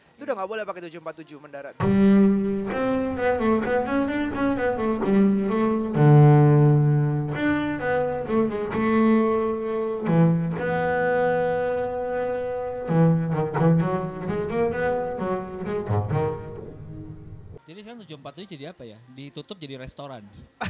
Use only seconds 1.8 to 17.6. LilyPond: \new Staff \with { instrumentName = "double bass" } { \time 4/4 \tempo 4 = 130 g2 c'4 b8 a8 | b8 cis'8 d'8 cis'8 b8 a8 g4 | a4 d2. | d'4 b4 a8 gis8 a4~ |
a2 e4 b4~ | b1 | e4 dis8 e8 fis4 gis8 ais8 | b4 fis4 gis8 gis,8 dis4 | }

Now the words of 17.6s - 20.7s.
Jadi sekarang 747 jadi apa ya? Ditutup jadi restoran.